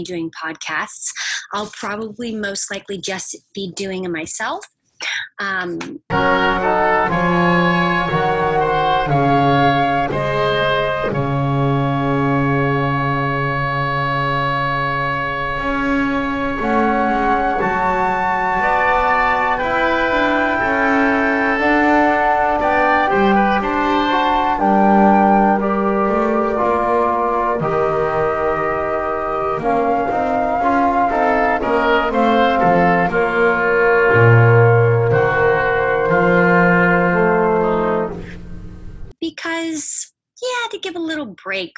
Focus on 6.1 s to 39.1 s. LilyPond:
<<
  \new Staff \with { instrumentName = "flute" } { \time 4/4 \tempo 4 = 60 fis''4 gis''4 fis''4 f''4 | dis''4 f''2.~ | f''2~ f''8 fis''4 a''8~ | a''4. g''2 fis''8~ |
fis''8 g''4 a''4 g''4 d''8~ | d''4. dis''2 f''8~ | f''4. dis''8 f''4 cis''4~ | cis''4 c''2. | }
  \new Staff \with { instrumentName = "oboe" } { \time 4/4 ais'8 a'8 cis''4. c''8 cis''4 | c''4 cis''2.~ | cis''1~ | cis''8 d''4 b'4 a'4.~ |
a'8 d''8 c''16 b'16 c''4 ais'4.~ | ais'1~ | ais'4 a'8 ais'8 c''8 a'8 f'4~ | f'4 fis'4 f'4. dis'8 | }
  \new Staff \with { instrumentName = "trombone" } { \time 4/4 cis'8 dis'8 f'4 fis'4 gis'4~ | gis'1~ | gis'2~ gis'8 cis'4 fis'8~ | fis'4. e'2 d'8~ |
d'4 g'4 fis'8 d'4 g'8~ | g'8 f'4 g'2 cis'8 | dis'8 f'8 dis'8 cis'8 c'4 ais4~ | ais2. a4 | }
  \new Staff \with { instrumentName = "double bass" } { \time 4/4 fis4 f4 dis4 cis4 | gis4 cis2.~ | cis4. cis'4 a8 gis8 fis8~ | fis8 b4 e'8 d'8 cis'4 d'8~ |
d'8 b8 g8 d'4 g4. | a8 ais4 dis2 ais8 | c'8 cis'8 c'8 ais8 a8 f8 ais4 | ais,4 dis4 f2 | }
>>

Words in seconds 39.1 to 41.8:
because, yeah, to give a little break